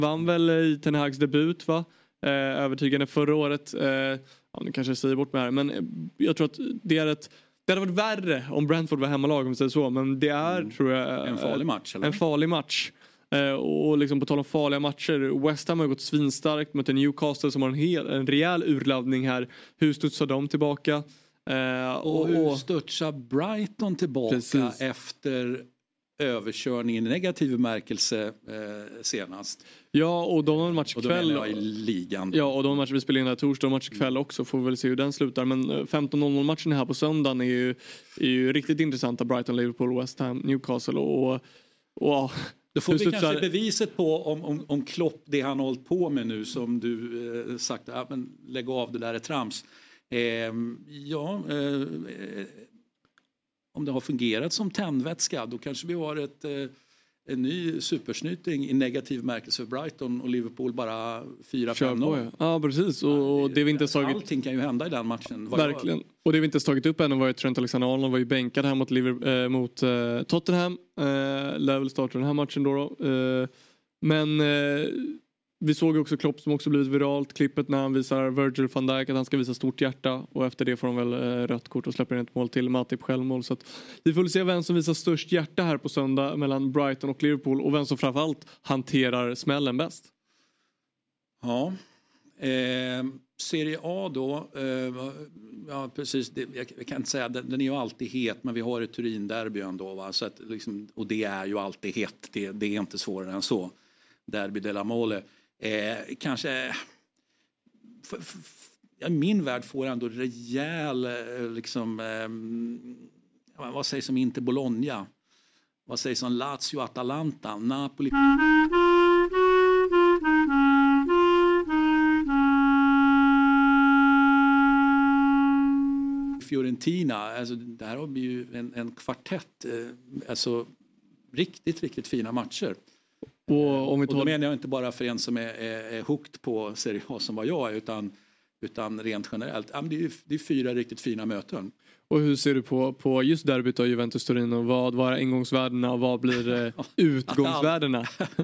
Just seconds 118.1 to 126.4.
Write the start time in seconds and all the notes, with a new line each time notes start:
118.11 C#4
118.36 D#4
118.69 F4
119.30 F#4
119.88 F4
120.20 D#4
120.46 C#4
121.05 F4
121.65 D#4
122.24 C#4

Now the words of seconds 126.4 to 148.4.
Fiorentina? Alltså, det här har ju en, en kvartett, eh, alltså riktigt, riktigt fina matcher. Och, om vi tar... och då menar jag inte bara för en som är, är, är hooked på Serie A som var jag utan, utan rent generellt. Det, är, det är fyra riktigt fina möten. Och hur ser du på, på just derbyt av Juventus Torino? Vad var ingångsvärdena och vad blir eh, utgångsvärdena?